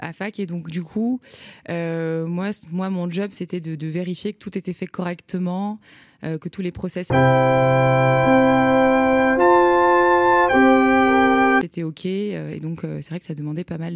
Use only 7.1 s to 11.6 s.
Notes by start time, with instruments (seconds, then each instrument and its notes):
7.10 tuba C3, trombone E4, horn C5, trumpet G5
8.24 tuba C4
9.36 tuba F4, trombone F4, trumpet A5
10.48 tuba C4, trombone G4, trumpet G5
11.06 horn A#4